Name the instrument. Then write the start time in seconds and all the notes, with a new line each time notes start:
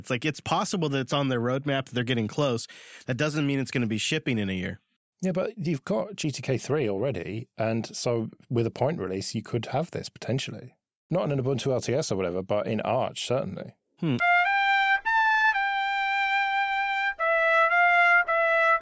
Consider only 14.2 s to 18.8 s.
trumpet
14.20 F5
14.45 G5
15.05 A5
15.53 G5
17.18 E5
17.69 F5
18.27 E5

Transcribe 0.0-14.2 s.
It's like it's possible that it's on their roadmap, that they're getting close. That doesn't mean it's going to be shipping in a year. Yeah, but you've got GTK3 already. And so with a point release, you could have this potentially. Not in an Ubuntu LTS or whatever, but in Arch, certainly. Hmm.